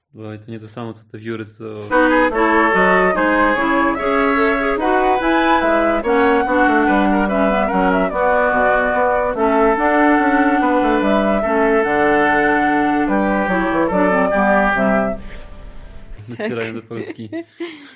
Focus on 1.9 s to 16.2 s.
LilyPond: <<
  \new Staff \with { instrumentName = "flute" } { \time 4/4 \tempo 4 = 145 b'4 cis''4 dis''4 c''4 | cis''4 e''2 fis''4 | gis''4 e''4 fis''2~ | fis''4 e''4 fis''8 e''8 d''4~ |
d''2 e''4 fis''4~ | fis''2 e''2 | fis''2. b'4 | cis''4 d''2 e''4 | }
  \new Staff \with { instrumentName = "oboe" } { \time 4/4 fis'8 gis'8 a'2 gis'4~ | gis'4 cis''2 b'4~ | b'2 cis''4 fis'4 | b'8 ais'8 b'4 ais'4 fis'4~ |
fis'2 a'2~ | a'4 b'2 a'4~ | a'2. g'4~ | g'4 a'4 g'2 | }
  \new Staff \with { instrumentName = "clarinet" } { \time 4/4 dis'4 e'4 fis'4 dis'4 | e'4 gis'4 a'8 gis'8 fis'4 | e'2 cis'4 d'4~ | d'4 cis'8 b8 cis'4 b4~ |
b2 cis'4 d'4~ | d'2. cis'4 | d'1 | e'4 d'8 c'8 b4 g4 | }
  \new Staff \with { instrumentName = "bassoon" } { \time 4/4 b4 a4 fis4 gis4 | cis4 cis'2 dis'4 | e'4 gis4 ais4 b8 a8 | g2 fis4 b4 |
b,4 b4 a4 d'4 | cis'4 b8 a8 g4 a4 | d2. g4 | fis8 e8 fis4 g4 c4 | }
>>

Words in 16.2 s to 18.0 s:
docierają tak. do Polski.